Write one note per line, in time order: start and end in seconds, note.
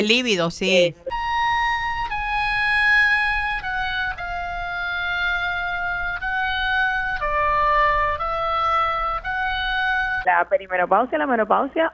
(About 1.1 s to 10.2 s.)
1.10 2.10 A#5
2.10 3.62 G#5
3.62 4.13 F#5
4.16 6.20 F5
6.20 7.20 F#5
7.20 8.18 D5
8.18 9.20 E5
9.23 10.25 F#5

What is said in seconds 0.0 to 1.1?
El líbido, sí. En